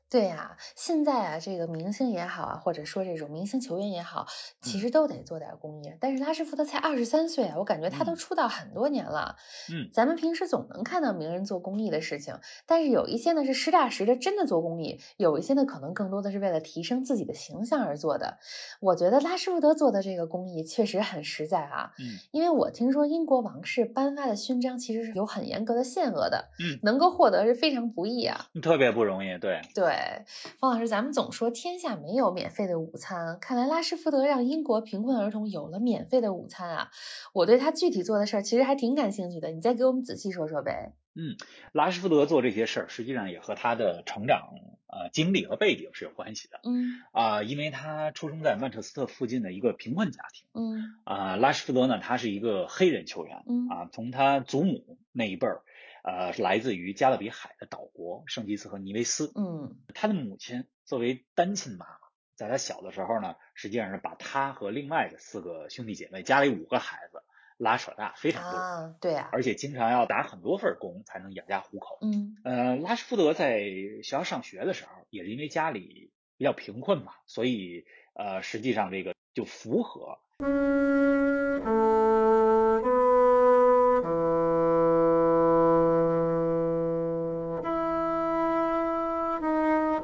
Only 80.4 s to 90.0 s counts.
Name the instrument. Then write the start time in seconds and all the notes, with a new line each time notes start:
bassoon
80.40 C#4
81.64 A3
82.81 B3
84.02 E3
87.62 E4
89.41 D#4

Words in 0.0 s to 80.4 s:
对呀，现在啊，这个明星也好啊，或者说这种明星球员也好，其实都得做点公益。但是拉什福德才二十三岁啊，我感觉他都出道很多年了。嗯，咱们平时总能看到名人做公益的事情，但是有一些呢是实打实的真的做公益，有一些呢可能更多的是为了提升自己的形象而做的。我觉得拉什福德做的这个公益确实很实在啊。嗯，因为我听说英国王室颁发的勋章其实是有很严格的限额的。嗯，能够获得是非常不易啊，特别不容易。对对，方老师，咱们总说天下没有免费的午餐，看来拉什福德让英国贫困儿童有了免费的午餐啊！我对他具体做的事儿其实还挺感兴趣的，你再给我们仔细说说呗。嗯，拉什福德做这些事儿，实际上也和他的成长呃经历和背景是有关系的。嗯啊，因为他出生在曼彻斯特附近的一个贫困家庭。嗯啊，拉什福德呢，他是一个黑人球员。嗯啊，从他祖母那一辈儿。呃，来自于加勒比海的岛国圣吉斯和尼维斯。嗯，他的母亲作为单亲妈妈，在他小的时候呢，实际上是把他和另外的四个兄弟姐妹，家里五个孩子拉扯大，非常多。啊，对啊，而且经常要打很多份工才能养家糊口。嗯，呃，拉什福德在学校上学的时候，也是因为家里比较贫困嘛，所以呃，实际上这个就符合